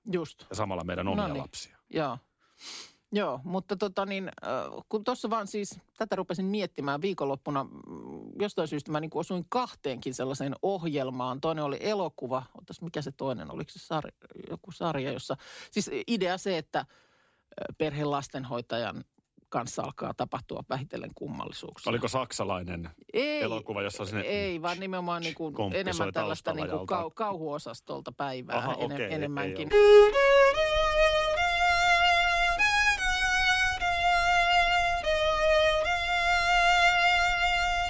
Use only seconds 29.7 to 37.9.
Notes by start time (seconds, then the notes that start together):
29.71 G#4
30.13 C#5
30.54 D#5
31.36 F5
32.58 G#5
32.97 F#5
33.79 F5
35.03 D#5
35.84 F5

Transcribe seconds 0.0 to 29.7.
Just. Ja samalla meidän omia Noniin. lapsia. Joo. Joo, mutta tota niin, kun tuossa vaan siis, tätä rupesin miettimään viikonloppuna, jostain syystä mä niin osuin kahteenkin sellaiseen ohjelmaan. Toinen oli elokuva, otas mikä se toinen, oliko se sarja, joku sarja, jossa, siis idea se, että äh, perheen lastenhoitajan kanssa alkaa tapahtua vähitellen kummallisuuksia. Oliko saksalainen ei, elokuva, jossa sinne Ei, vaan nimenomaan niin kuin enemmän tällaista niin kuin kau, kauhuosastolta päivää Aha, enem, ei enemmänkin.